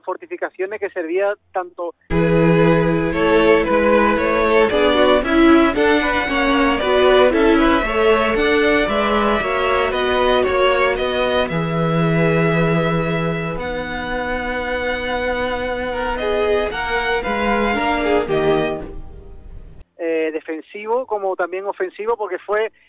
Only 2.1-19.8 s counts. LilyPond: <<
  \new Staff \with { instrumentName = "violin" } { \time 4/4 \tempo 4 = 115 b'2 cis''4 b'4 | cis''4 d''4 e''4 fis''4~ | fis''4 d''4 e''2 | fis''4 e''2 dis''4 |
cis''4 dis''4 e''2~ | e''2 fis''2~ | fis''2. dis''4 | fis''4 f''2 dis''4 | }
  \new Staff \with { instrumentName = "violin" } { \time 4/4 gis'2 a'4 b'4~ | b'8 a'8 gis'8 fis'8 e'4 a'8 b'8 | cis''4 b'4 a'8 b'8 cis''4 | d''2 cis''4 b'4 |
cis''4 b'2.~ | b'1~ | b'2~ b'8 ais'8 gis'4 | ais'4 b'4 ais'8 gis'8 g'4 | }
  \new Staff \with { instrumentName = "viola" } { \time 4/4 e'1~ | e'4 d'4 e'4 d'4 | cis'4 fis'4 e'4 a'4~ | a'4 b'4 fis'2~ |
fis'2 gis'2~ | gis'2 dis'2~ | dis'1~ | dis'2 d'4 ais4 | }
  \new Staff \with { instrumentName = "cello" } { \time 4/4 e2 a4 gis4 | a4 b4 cis'4 d'4 | ais4 b4 cis'4 a4 | d'4 gis4 ais4 b4 |
ais4 b4 e2~ | e2 b2~ | b1 | ais4 gis4 ais4 dis4 | }
>>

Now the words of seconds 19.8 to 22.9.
eh, defensivo como también ofensivo porque fue